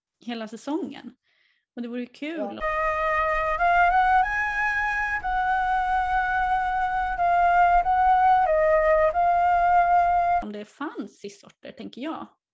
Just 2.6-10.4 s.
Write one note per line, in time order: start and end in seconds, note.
2.60 3.58 D#5
3.58 3.90 F5
3.90 4.22 F#5
4.22 5.20 G#5
5.21 7.17 F#5
7.17 7.82 F5
7.83 8.46 F#5
8.46 9.11 D#5
9.12 10.42 F5